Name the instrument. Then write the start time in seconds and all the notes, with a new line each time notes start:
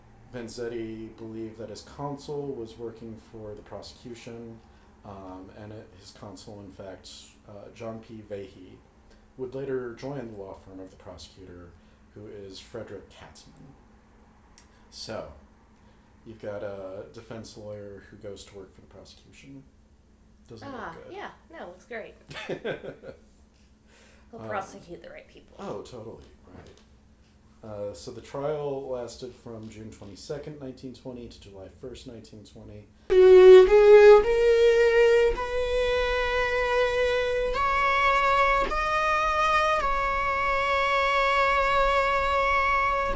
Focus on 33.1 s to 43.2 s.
viola
33.10 F#4
33.67 G#4
34.23 A#4
35.35 B4
37.54 C#5
38.70 D#5
39.80 C#5